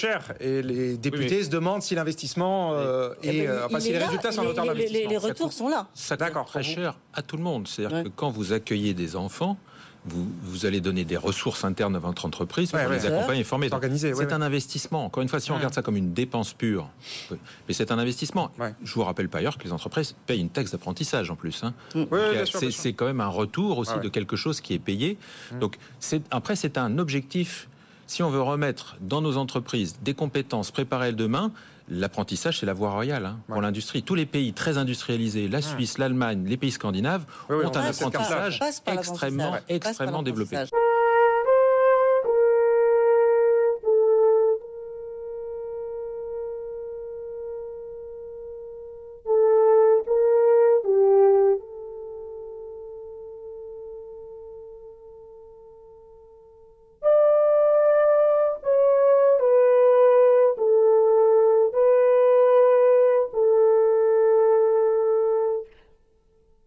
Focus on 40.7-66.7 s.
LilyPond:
\new Staff \with { instrumentName = "horn" } { \time 4/4 \tempo 4 = 77 ais'4 c''4 ais'2 | a'4 ais'2.~ | ais'2. a'4 | ais'4 g'4 a'2~ |
a'1~ | a'4 d''2 cis''4 | b'4. a'4. b'4~ | b'4 a'2. | }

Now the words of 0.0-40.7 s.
cher et les députés se demandent si l'investissement euh, Eh est, ben, euh, enfin si est les là. résultats sont Les- hauteur les- d'investissement. les- retours coûte- sont là. Ça coûte très cher à tout le monde. C'est-à-dire que quand vous accueillez des enfants, vous, vous allez donner des ressources internes à votre entreprise pour Ouais, les ouais. accompagner et former. C'est Donc, organisé, C'est ouais, un investissement. Encore une fois, si on Ouais. regarde ça comme une dépense pure, mais c'est un investissement. Je vous rappelle par ailleurs que les entreprises payent une taxe d'apprentissage en plus. hein. Sûr, c'est quand même un retour aussi Ouais, ouais. de quelque chose qui est payé. Mm. Donc c'est- après, c'est un objectif. Si on veut remettre dans nos entreprises des compétences préparées demain, l'apprentissage, c'est la voie royale hein, pour l'industrie. Tous les pays très industrialisés, la Suisse, l'Allemagne, les pays scandinaves, Oui, oui, ont on un apprentissage extrêmement, extrêmement développé.